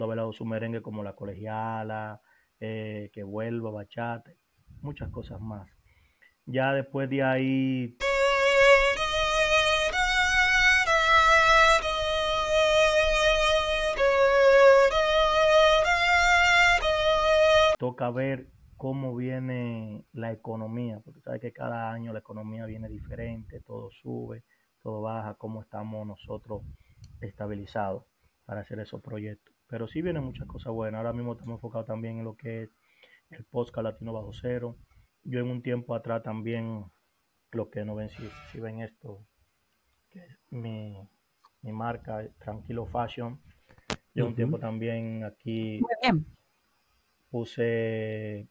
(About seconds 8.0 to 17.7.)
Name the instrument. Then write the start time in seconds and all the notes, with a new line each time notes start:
violin
8.00 C#5
8.96 D#5
9.92 F#5
10.86 E5
11.81 D#5
13.97 C#5
14.90 D#5
15.84 F5
16.81 D#5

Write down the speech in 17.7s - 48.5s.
toca ver cómo viene la economía, porque sabes que cada año la economía viene diferente, todo sube, todo baja, cómo estamos nosotros estabilizados para hacer esos proyectos. Pero sí vienen muchas cosas buenas. Ahora mismo estamos enfocados también en lo que es el podcast Latino Bajo Cero. Yo en un tiempo atrás también, lo que no ven si, si ven esto, que es mi, mi marca, Tranquilo Fashion. Yo un tiempo también aquí puse